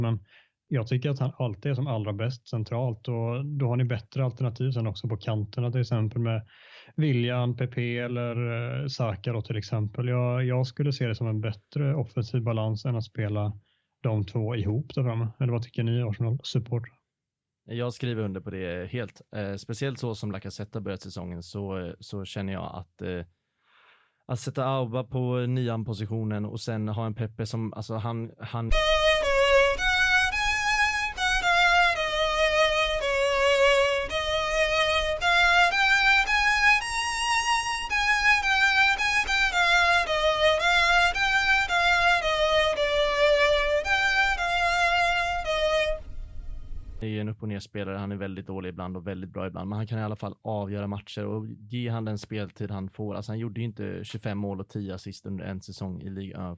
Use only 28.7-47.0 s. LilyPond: \new Staff \with { instrumentName = "violin" } { \time 4/4 \tempo 4 = 111 dis''4 cis''4 fis''4 gis''4~ | gis''8 fis''8 f''4 dis''2 | cis''2 dis''2 | f''4 g''4 gis''4 ais''4~ |
ais''4 gis''4 g''4 gis''8 g''8 | f''4 dis''4 f''4 g''4 | f''4 dis''4 d''2 | g''4 f''2 dis''4 | }